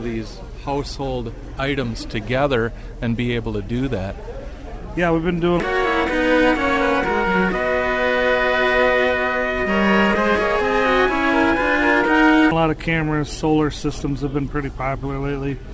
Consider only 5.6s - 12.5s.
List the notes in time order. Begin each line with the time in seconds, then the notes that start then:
5.60 A#3 F#4 C#5 F#5
5.84 E4
6.08 B3 D#4 B4
6.54 A#3 C#4 C#5
6.80 B4
7.03 G#3 F#4 A#4
7.26 F#3
7.51 B3 B4 D#5
9.65 G3 A#4 C#5
10.10 G#3 G#4 C5
10.38 A#3 C#5
10.60 C4 D#5 G#5
10.84 F#4
11.08 C#4 E4 C#5
11.32 A#4
11.54 D4 F4 B4
11.81 A#4
12.05 D#4 F#5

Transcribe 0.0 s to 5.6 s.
these household items together and be able to do that? Yeah, we've been doing